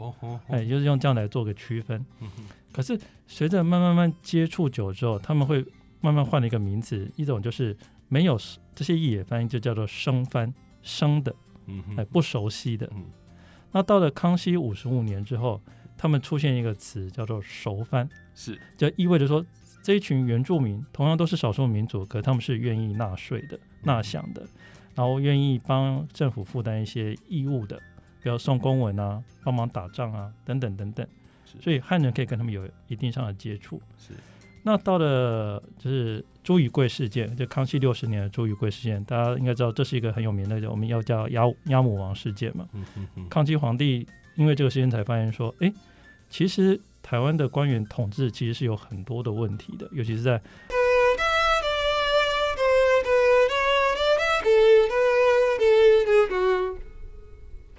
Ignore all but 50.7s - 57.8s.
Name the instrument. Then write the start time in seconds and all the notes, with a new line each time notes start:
violin
50.70 B4
51.18 E5
51.62 D5
52.56 C5
53.04 B4
53.48 C#5
53.95 D5
54.18 E5
54.44 A4
54.89 B4
55.58 A4
56.05 G#4
56.29 F#4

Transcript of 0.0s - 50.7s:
哦哦，哎，就是用这样来做个区分。嗯哼，可是随着慢慢慢接触久之后，他们会慢慢换了一个名词，一种就是没有这些野番，就叫做生番，生的。嗯哼，哎，不熟悉的。嗯那到了康熙五十五年之后，他们出现一个词叫做“熟番是，”，就意味着说这一群原住民同样都是少数民族，可他们是愿意纳税的、纳饷的，然后愿意帮政府负担一些义务的，比如送公文啊、帮忙打仗啊等等等等。是所以汉人可以跟他们有一定上的接触。是，那到了就是朱雨贵事件，就康熙六十年的朱雨贵事件，大家应该知道这是一个很有名的，我们要叫鸭鸭母王事件嘛。嗯嗯嗯，康熙皇帝因为这个事件才发现说，诶，其实台湾的官员统治其实是有很多的问题的，尤其是在